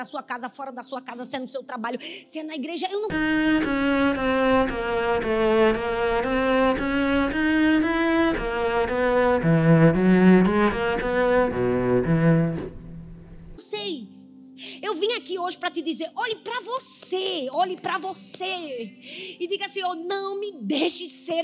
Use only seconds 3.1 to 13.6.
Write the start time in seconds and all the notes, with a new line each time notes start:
3.10 D#4
3.64 C#4
4.15 C4
4.69 A#3
5.22 A3
5.75 A#3
6.23 C4
6.78 C#4
7.31 D#4
7.82 E4
8.37 A#3
8.88 B3
9.43 E3
9.94 F#3
10.45 G#3
10.71 A#3
11.01 B3
11.51 B2
12.04 E3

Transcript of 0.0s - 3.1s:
sua casa, fora da sua casa, se é no seu trabalho, se é na igreja, eu não